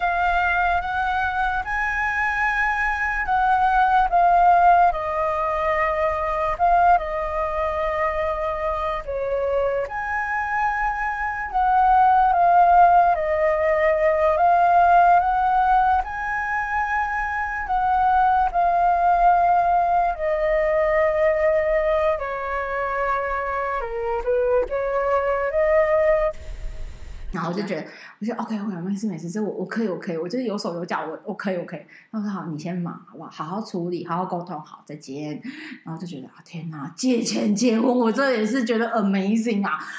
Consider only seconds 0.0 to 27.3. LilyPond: \new Staff \with { instrumentName = "flute" } { \time 4/4 \tempo 4 = 73 f''4 fis''4 gis''2 | fis''4 f''4 dis''2 | f''8 dis''2~ dis''8 cis''4 | gis''2 fis''4 f''4 |
dis''4. f''4 fis''4 gis''8~ | gis''4. fis''4 f''4.~ | f''8 dis''2~ dis''8 cis''4~ | cis''4 ais'8 b'8 cis''4 dis''4 | }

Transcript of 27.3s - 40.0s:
然后我就觉得，我就 OK OK，没事没事，这我我可以我可以，我就是有手有脚，我我可以我可以。然后我说好，你先忙好不好？好好处理，好好沟通，好再见。然后就觉得啊，天哪，借钱结婚，我这也是觉得 amazing 啊！